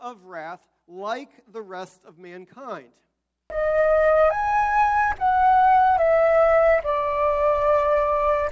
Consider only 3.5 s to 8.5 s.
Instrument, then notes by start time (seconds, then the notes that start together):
flute
3.50 D#5
4.30 G#5
5.18 F#5
5.97 E5
6.83 D5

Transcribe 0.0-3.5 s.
of wrath like the rest of mankind.